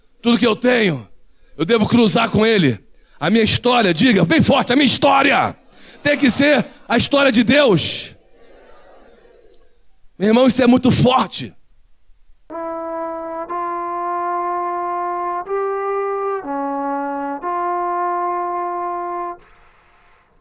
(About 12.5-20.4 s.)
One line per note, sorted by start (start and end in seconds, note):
12.50 13.48 E4
13.48 15.45 F4
15.46 16.43 G4
16.43 17.41 C#4
17.41 19.38 F4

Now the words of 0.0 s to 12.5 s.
tudo que eu tenho, eu devo cruzar com Ele. A minha história, diga bem forte, a minha história tem que ser a história de Deus. Meu irmão, isso é muito forte.